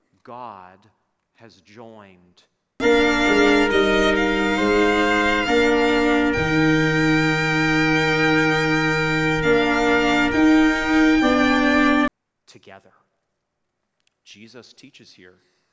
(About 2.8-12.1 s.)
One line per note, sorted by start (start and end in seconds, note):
2.80 3.26 A#3
2.80 3.69 D4
2.80 4.57 A#4
2.80 3.68 F5
3.27 3.70 G#3
3.69 4.59 G3
3.69 5.45 D#4
3.69 4.15 D#5
4.15 6.32 F5
4.57 5.46 G#3
4.57 5.45 C5
5.46 6.35 A#3
5.46 6.35 D4
5.46 11.19 A#4
6.32 9.42 D#3
6.32 9.44 D#4
6.32 9.41 G5
9.42 10.31 A#3
9.42 10.32 D4
9.42 10.30 F5
10.31 11.21 D#4
10.31 11.22 D#4
10.31 12.07 G5
11.21 12.08 B3
11.21 12.08 D4
11.21 12.08 D5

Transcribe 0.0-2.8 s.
God has joined